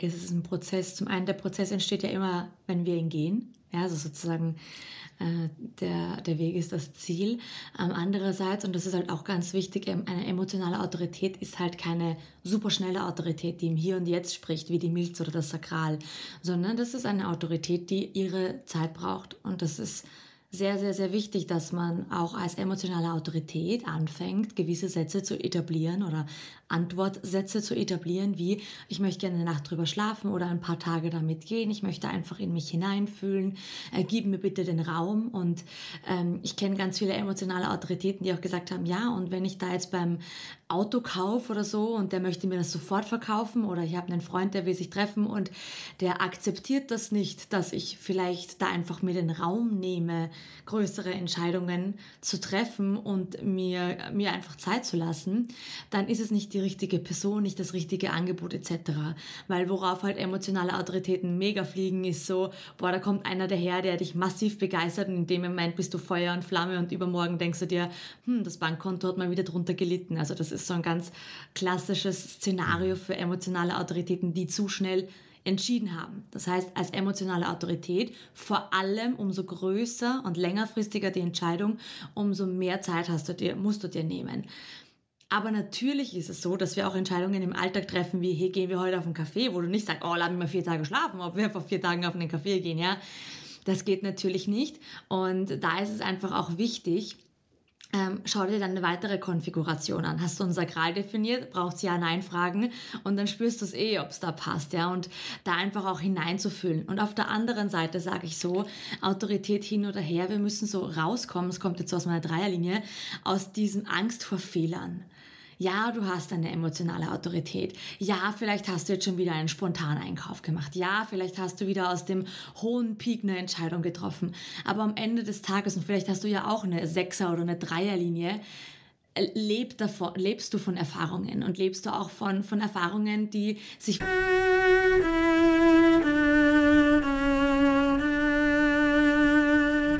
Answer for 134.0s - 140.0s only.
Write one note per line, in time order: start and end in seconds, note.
134.00 135.00 F#4
135.01 136.01 E4
136.02 137.02 D4
137.03 138.00 C#4
138.00 139.99 D4